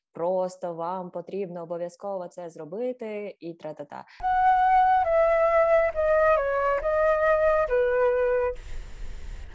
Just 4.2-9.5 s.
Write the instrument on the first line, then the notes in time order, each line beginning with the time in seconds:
flute
4.20 F#5
5.04 E5
5.94 D#5
6.36 C#5
6.80 D#5
7.68 B4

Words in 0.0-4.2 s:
просто вам потрібно обов'язково це зробити, і тра-та-та,